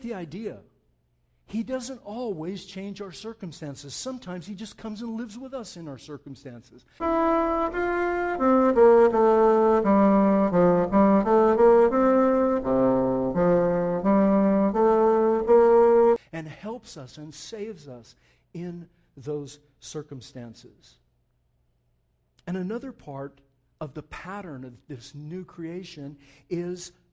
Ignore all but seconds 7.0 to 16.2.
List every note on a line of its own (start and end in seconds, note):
7.00 7.71 E4
7.72 8.38 F4
8.38 8.74 C4
8.75 9.10 A#3
9.11 9.82 A3
9.83 10.51 G3
10.51 10.86 F3
10.90 11.24 G3
11.24 11.56 A3
11.56 11.90 A#3
11.90 12.60 C4
12.63 13.33 C3
13.34 14.02 F3
14.02 14.73 G3
14.73 15.43 A3
15.46 16.16 A#3